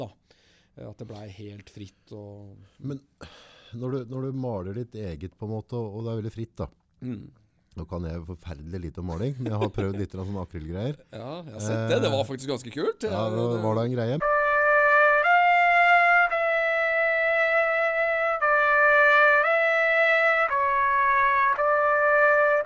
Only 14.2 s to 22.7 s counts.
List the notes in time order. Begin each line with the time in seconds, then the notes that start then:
14.20 D5
15.23 F5
16.30 E5
18.40 D5
19.43 E5
20.49 C#5
21.57 D5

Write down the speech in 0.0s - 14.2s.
da. Eh, At det blei helt fritt. og... Men når du, når du maler ditt eget, på en måte, og det er veldig fritt, da Mm. Nå kan jeg forferdelig lite om maling, men jeg har prøvd litt sånn akrylgreier. Ja, jeg har sett det. Det var faktisk ganske kult. Ja, det var da en greie.